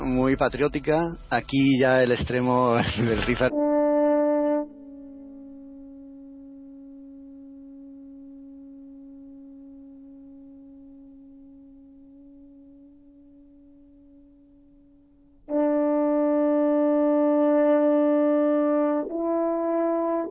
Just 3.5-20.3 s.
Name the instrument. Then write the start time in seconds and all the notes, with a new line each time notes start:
horn
3.50 D4
4.68 C#4
15.48 D4
19.09 E4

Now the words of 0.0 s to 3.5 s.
muy patriótica. Aquí ya el extremo del rizar